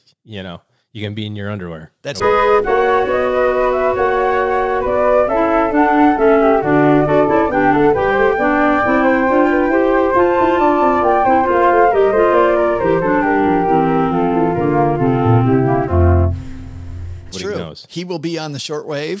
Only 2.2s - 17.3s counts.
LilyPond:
<<
  \new Staff \with { instrumentName = "flute" } { \time 4/4 \tempo 4 = 136 dis''4 fis''4 dis''4. e''8 | fis''2 d''4 e''4 | fis''4 e''4 d''2 | g''8 fis''8 g''2.~ |
g''2 a''2 | g''4 f''4 dis''4 d''4 | c''4 ais'2 a'4 | ais'4 a'4 g'4 f'4 | }
  \new Staff \with { instrumentName = "flute" } { \time 4/4 b'4 cis''4. b'4. | cis''2 b'4 a'4~ | a'4. g'8 fis'4 a'4 | g'8 a'8 b'8 c''8 d''4. c''8~ |
c''8 b'8 c''2 d''4~ | d''8 c''4. ais'8 c''4 ais'8~ | ais'8 a'8 g'2 f'4~ | f'2 e'4 c'4 | }
  \new Staff \with { instrumentName = "clarinet" } { \time 4/4 gis'4 fis'2.~ | fis'2. e'4 | d'4 cis'4 d'4 fis'8 e'8 | d'4 g'4 d'4 e'4 |
f'4 g'4 f'2~ | f'8 e'8 f'4 g'8 f'4. | g'8 d'4. c'2 | ais4 c'4. ais8 a4 | }
  \new Staff \with { instrumentName = "tuba" } { \time 4/4 gis4 ais4 b2 | ais2 b4 cis'4 | d'4 a4 d4 d'8 cis'8 | b8 a8 g8 a8 b4 c'4 |
d'4 e'4 f'8 e'8 d'8 c'8 | ais8 c'8 ais8 a8 g8 a8 ais4 | e8 fis8 g8 f8 e4 f8 e8 | d4 c8 ais,8 c4 f,4 | }
>>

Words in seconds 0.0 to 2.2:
you know, you can be in your underwear. That's